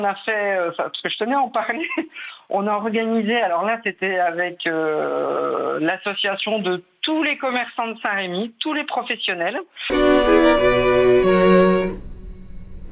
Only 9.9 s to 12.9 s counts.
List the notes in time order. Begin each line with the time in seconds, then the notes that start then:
9.90 B3 D4 F#4 D5
10.25 E4 G#4
10.42 A#4
10.58 B2 F#4 B4
11.22 F#3 A#4 C#5